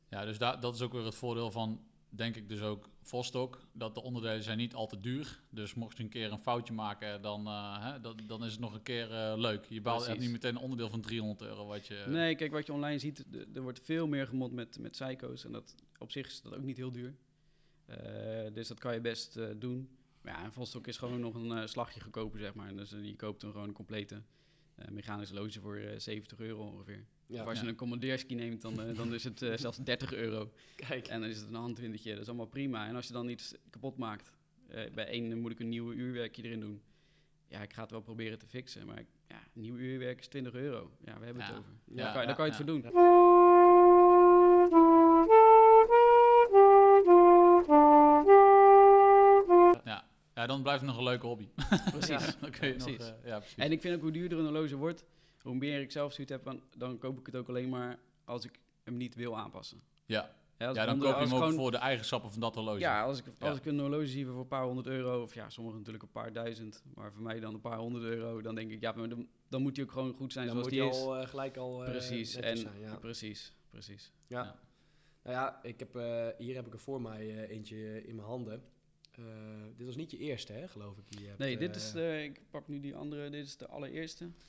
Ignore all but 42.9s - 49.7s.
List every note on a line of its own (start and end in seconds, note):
42.90 44.68 F4
44.68 45.26 E4
45.26 45.85 A4
45.88 46.47 A#4
46.48 47.02 G4
47.02 47.61 F4
47.65 48.23 D4
48.23 49.42 G4
49.45 49.74 F4